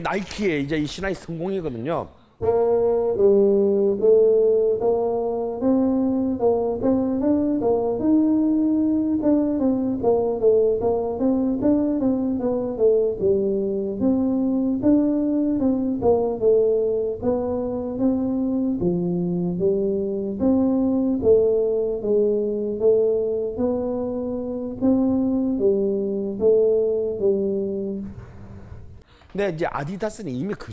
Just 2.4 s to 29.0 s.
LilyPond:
\new Staff \with { instrumentName = "tuba" } { \time 4/4 \tempo 4 = 75 ais4 g4 a4 ais4 | c'4 ais8 c'8 d'8 ais8 dis'4~ | dis'8 d'8 c'8 ais8 a8 ais8 c'8 d'8 | c'8 b8 a8 g4 c'4 d'8~ |
d'8 c'8 ais8 a4 b4 c'8~ | c'8 f4 g4 c'4 a8~ | a8 gis4 a4 b4. | c'4 g4 a4 g4 | }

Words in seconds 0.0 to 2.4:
나이키의 이제 이 신화의 성공이거든요.